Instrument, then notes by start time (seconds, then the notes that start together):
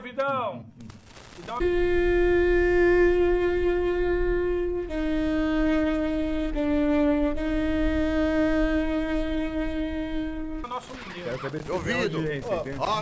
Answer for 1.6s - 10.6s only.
viola
1.60 F4
4.88 D#4
6.54 D4
7.35 D#4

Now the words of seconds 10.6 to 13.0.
é nosso mineiro. Eu Vido. Ó,